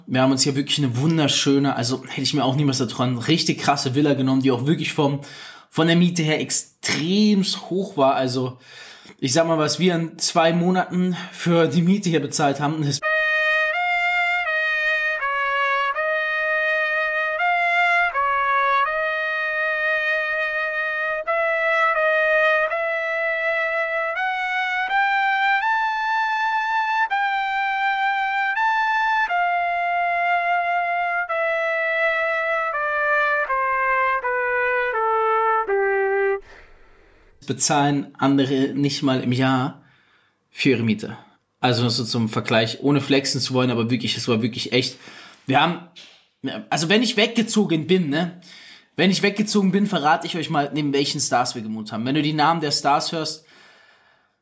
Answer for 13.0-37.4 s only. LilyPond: \new Staff \with { instrumentName = "trumpet" } { \time 4/4 \tempo 4 = 82 dis''4 f''4 dis''4 cis''4 | dis''2 f''4 cis''4 | dis''2.~ dis''16 e''8.~ | e''16 dis''4 e''2 fis''8.~ |
fis''16 g''4 a''2 g''8.~ | g''4~ g''16 a''4 f''4.~ f''16~ | f''4 e''2 d''4 | c''4 b'4 a'4 g'4 | }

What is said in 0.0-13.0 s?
Wir haben uns hier wirklich eine wunderschöne, also hätte ich mir auch niemals erträumt, richtig krasse Villa genommen, die auch wirklich vom, von der Miete her extrem hoch war. Also ich sag mal, was wir in zwei Monaten für die Miete hier bezahlt haben, das